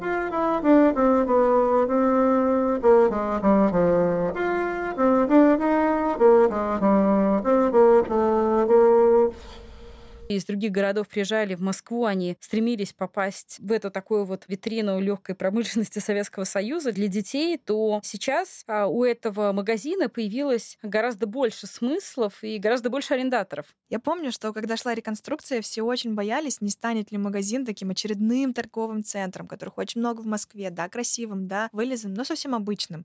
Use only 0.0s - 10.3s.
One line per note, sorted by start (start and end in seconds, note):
0.00 0.31 F4
0.31 0.62 E4
0.62 0.93 D4
0.94 1.25 C4
1.26 1.87 B3
1.87 2.80 C4
2.81 3.09 A#3
3.09 3.40 G#3
3.41 3.71 G3
3.71 4.33 F3
4.34 4.95 F4
4.96 5.27 C4
5.28 5.58 D4
5.58 6.18 D#4
6.18 6.49 A#3
6.49 6.80 G#3
6.80 7.42 G3
7.43 7.71 C4
7.71 8.02 A#3
8.08 8.67 A3
8.67 9.29 A#3